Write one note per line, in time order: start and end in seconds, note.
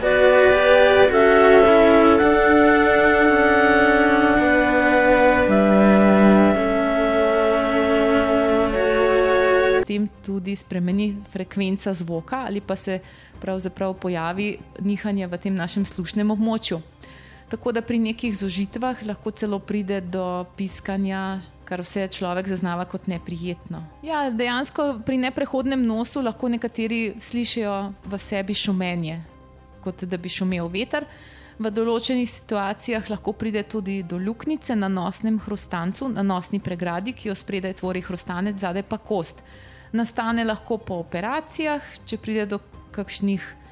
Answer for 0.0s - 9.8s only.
0.00 1.09 B3
0.00 0.52 F#4
0.00 1.11 B4
0.00 1.12 D5
0.52 1.06 G4
1.07 2.20 C#4
1.07 1.61 F#4
1.07 4.38 A4
1.07 2.17 E5
1.66 2.19 E4
2.17 6.55 D4
2.17 3.28 D4
2.17 5.45 F#5
3.28 4.37 C#4
4.38 5.47 B3
4.38 6.57 B4
5.47 6.55 G3
5.47 8.72 E5
6.55 9.82 A3
6.55 8.73 C#4
6.55 9.83 A4
8.72 9.83 F#4
8.72 9.81 C#5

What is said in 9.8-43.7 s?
tem tudi spremeni frekvenca zvoka, ali pa se pravzaprav pojavi nihanje v tem našem slušnem območju. Tako da pri nekih zožitvah lahko celo pride do piskanja, kar vse človek zaznava kot neprijetno. Ja, dejansko pri neprehodnem nosu lahko nekateri slišijo v sebi šumenje, kot da bi šumel veter. V določenih situacijah lahko pride tudi do luknjice na nosnem hrustancu, na nosni pregradi, ki jo spredaj tvori hrustanec, zadaj pa kost. Nastane lahko po operacijah, če pride do kakšnih,